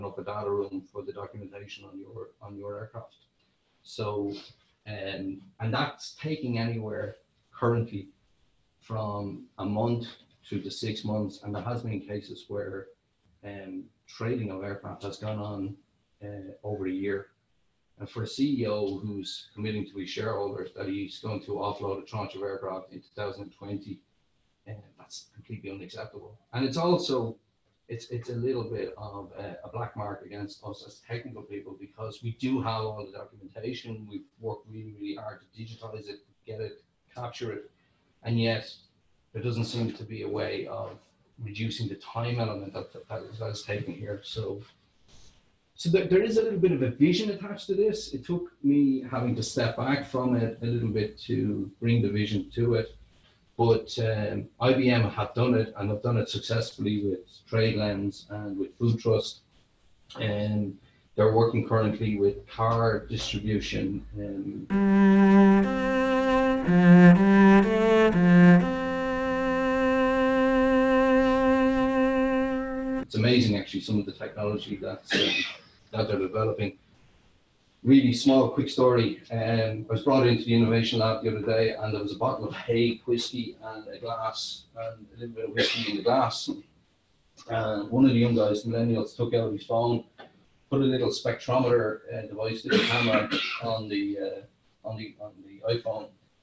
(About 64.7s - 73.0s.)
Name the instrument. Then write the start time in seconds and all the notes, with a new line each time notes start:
cello
64.70 G3
65.63 C4
66.67 F3
67.15 G3
67.63 A3
68.13 F3
68.60 C4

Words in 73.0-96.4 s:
it's amazing, actually, some of the technology that's, uh, that they're developing really small, quick story. Um, I was brought into the innovation lab the other day, and there was a bottle of hay, whiskey, and a glass, and a little bit of whiskey in the glass. And one of the young guys, millennials, took out his phone, put a little spectrometer uh, device, little camera on the uh, on the on the iPhone,